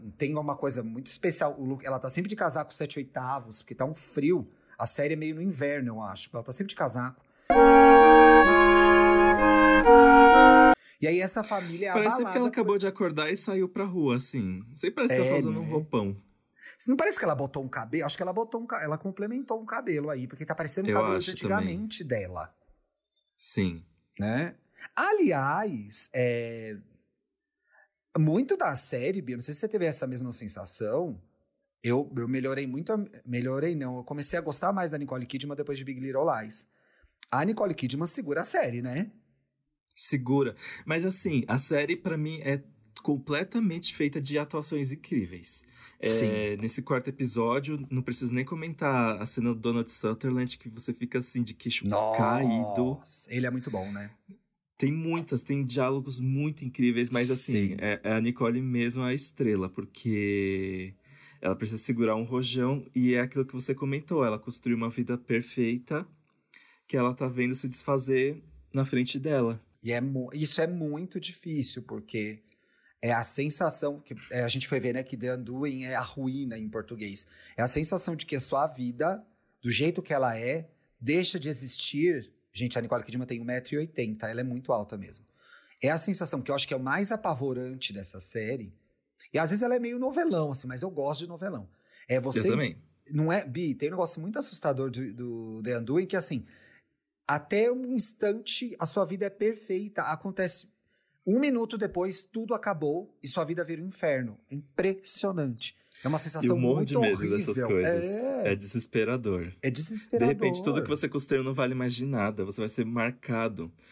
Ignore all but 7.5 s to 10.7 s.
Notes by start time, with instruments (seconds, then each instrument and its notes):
7.50 bassoon A#3, clarinet C#4, oboe C#5, flute G5
7.99 clarinet D#4
8.44 bassoon G#3, clarinet F4, flute G#5
9.36 clarinet D#4, oboe C5
9.83 bassoon A#3, clarinet C#4, oboe A#4, flute F#5
10.30 bassoon C4, clarinet D#4